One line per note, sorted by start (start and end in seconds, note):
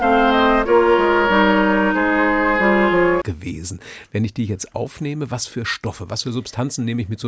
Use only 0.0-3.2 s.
0.00 0.65 A3
0.00 0.64 C4
0.00 0.65 C5
0.00 0.31 F5
0.31 0.64 D#5
0.64 0.97 A#3
0.64 1.28 F4
0.64 1.94 A#4
0.64 1.93 C#5
0.97 1.29 G#3
1.28 1.93 G3
1.28 2.57 D#4
1.93 2.59 G#3
1.93 3.22 G#4
1.93 2.90 C5
2.59 2.90 G3
2.59 3.22 F4
2.90 3.22 F3
2.90 3.22 C#5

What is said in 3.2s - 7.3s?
gewesen. Wenn ich die jetzt aufnehme, was für Stoffe, was für Substanzen nehme ich mit so